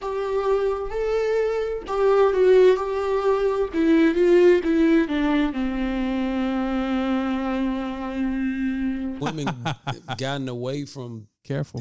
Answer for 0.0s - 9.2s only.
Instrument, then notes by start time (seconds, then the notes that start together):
viola
0.01 G4
0.90 A4
1.87 G4
2.33 F#4
2.76 G4
3.73 E4
4.14 F4
4.63 E4
5.08 D4
5.53 C4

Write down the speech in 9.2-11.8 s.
Women gotten away from Careful.